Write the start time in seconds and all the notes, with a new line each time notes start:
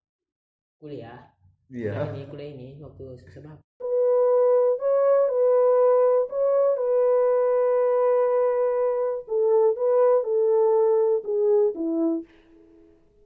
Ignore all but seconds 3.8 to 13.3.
3.80 B4
4.78 C#5
5.28 B4
6.29 C#5
6.76 B4
9.27 A4
9.75 B4
10.23 A4
11.24 G#4
11.75 E4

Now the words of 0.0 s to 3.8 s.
kuliah Iya. kuliah ini kuliah ini waktu sebab